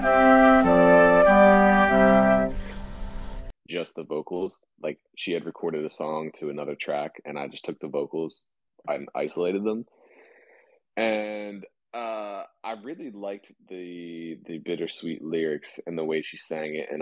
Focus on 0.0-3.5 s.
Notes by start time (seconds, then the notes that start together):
0.00 C4 G4 E5
0.63 F3 A4 D5
1.24 G3 B3 G4
1.87 C3 G3 E5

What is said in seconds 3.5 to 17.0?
just the vocals. Like she had recorded a song to another track and I just took the vocals and isolated them. And uh I really liked the the bittersweet lyrics and the way she sang it and